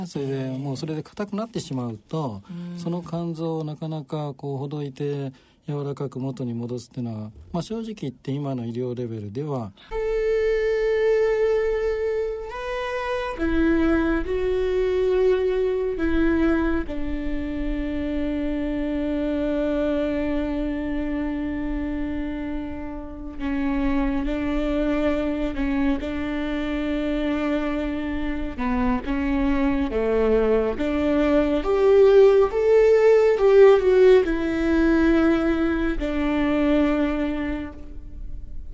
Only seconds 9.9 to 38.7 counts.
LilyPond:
\new Staff \with { instrumentName = "viola" } { \time 4/4 \tempo 4 = 69 a'2. b'4 | e'4 fis'2 e'4 | d'1~ | d'2.~ d'8 cis'8~ |
cis'8 d'4. cis'8 d'4.~ | d'4. b8 cis'4 a4 | d'4 g'4 a'4 g'8 fis'8 | e'2 d'2 | }